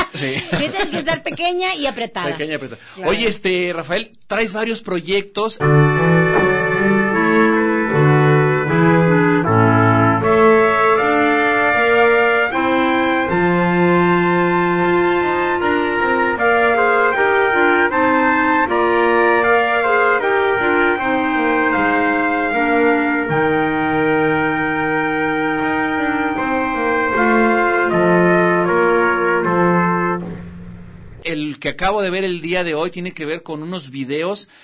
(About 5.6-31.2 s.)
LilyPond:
<<
  \new Staff \with { instrumentName = "trumpet" } { \time 4/4 \tempo 4 = 78 d''2 cis''8 b'4.~ | b'4 a'4 e''4 f''4~ | f''4 g''4 a''2~ | a''4 ais''4 f''4 g''4 |
a''4 ais''4 f''4 g''4~ | g''4 f''2 g''4~ | g''1 | f''4 dis''4 cis''4 c''4 | }
  \new Staff \with { instrumentName = "trumpet" } { \time 4/4 a'1 | gis'4 e'4 cis''4 d''4~ | d''4 c''2.~ | c''4 ais'4 d''8 c''8 ais'4 |
c''4 d''4. c''8 ais'4 | c''2 ais'2~ | ais'2. c''4~ | c''4 a'4 ais'4 a'4 | }
  \new Staff \with { instrumentName = "clarinet" } { \time 4/4 fis'2 e'4 fis'4 | e'8 d'8 cis'4 a'2 | ais'4 e'4 f'2~ | f'2 ais'8 gis'8 g'8 f'8 |
dis'4 f'4 ais'8 gis'8 g'8 f'8 | dis'2 d'4 dis'4~ | dis'1 | f'1 | }
  \new Staff \with { instrumentName = "double bass" } { \time 4/4 d8 e8 fis8 g8 a4 d4 | e4 a,4 a4 d'4 | ais4 c'4 f2 | f'8 dis'8 d'8 c'8 ais4 dis'8 d'8 |
c'4 ais2 dis'8 d'8 | c'8 ais8 gis4 ais4 dis4~ | dis2 dis'8 d'8 c'8 ais8 | a4 f4 ais4 f4 | }
>>